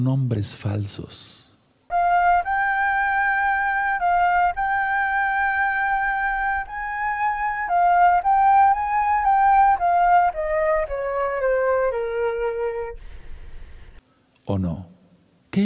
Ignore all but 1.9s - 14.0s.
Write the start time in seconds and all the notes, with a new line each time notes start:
1.90 F5
2.44 G5
3.99 F5
4.55 G5
6.66 G#5
7.68 F5
8.23 G5
8.73 G#5
9.24 G5
9.79 F5
10.33 D#5
10.88 C#5
11.40 C5
11.91 A#4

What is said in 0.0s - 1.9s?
nombres falsos,